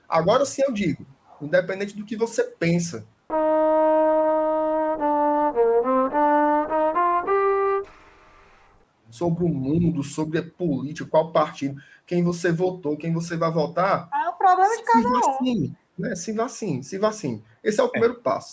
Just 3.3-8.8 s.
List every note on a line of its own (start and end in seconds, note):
3.30 4.99 D#4
4.99 5.54 D4
5.54 5.82 A#3
5.82 6.10 C4
6.11 6.68 D4
6.69 6.94 D#4
6.94 7.23 F4
7.26 7.83 G4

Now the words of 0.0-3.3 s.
Agora sim eu digo, independente do que você pensa